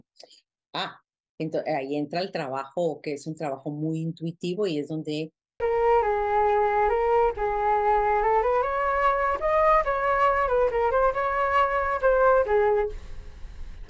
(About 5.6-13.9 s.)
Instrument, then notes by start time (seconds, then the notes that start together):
flute
5.60 A#4
6.02 G#4
6.89 A#4
7.36 G#4
8.22 A4
8.42 B4
8.62 C#5
9.40 D#5
9.84 C#5
10.48 B4
10.70 A#4
10.91 C5
11.13 C#5
12.01 C5
12.45 G#4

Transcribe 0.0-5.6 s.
Ah, entonces ahí entra el trabajo, que es un trabajo muy intuitivo y es donde